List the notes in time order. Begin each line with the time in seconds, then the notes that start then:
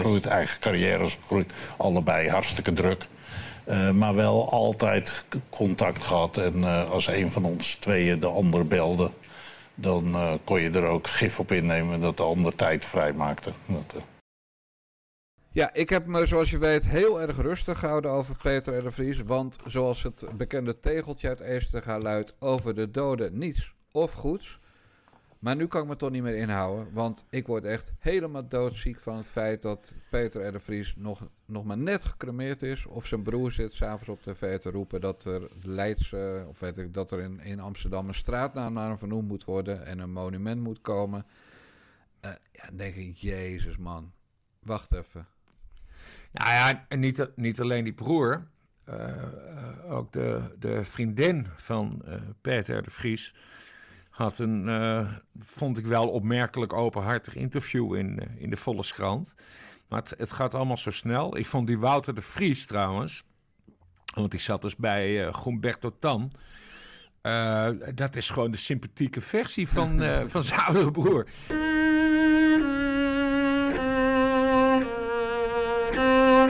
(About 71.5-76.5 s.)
71.50 D#4
72.60 C#4
73.76 C4
74.82 A#3
75.95 C4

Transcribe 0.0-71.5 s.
gegroeid. Eigen carrières gegroeid. Allebei hartstikke druk. Eh, maar wel altijd contact gehad. En eh, als een van ons tweeën de ander belde... dan eh, kon je er ook gif op innemen dat de ander tijd vrij maakte. Dat, Ja, ik heb me zoals je weet heel erg rustig gehouden over Peter R. de Vries. Want zoals het bekende tegeltje uit Eestega luidt... over de doden niets of goeds. Maar nu kan ik me toch niet meer inhouden. Want ik word echt helemaal doodziek van het feit dat Peter R. de Vries nog, nog maar net gecremeerd is. Of zijn broer zit s'avonds op tv te roepen dat er Leidse, of weet ik, dat er in, in Amsterdam een straatnaam naar hem vernoemd moet worden. En een monument moet komen. Eh, ja, dan denk ik, jezus man. Wacht even. Nou ja, niet, niet alleen die broer. eh, eh, ook de, de vriendin van Peter de Vries had een, eh, vond ik wel opmerkelijk openhartig interview in, eh, in de Volkskrant. Maar het, het gaat allemaal zo snel. Ik vond die Wouter de Vries trouwens, want die zat dus bij Gumberto Tan. Dat is gewoon de sympathieke versie van, eh, van zijn oudere broer.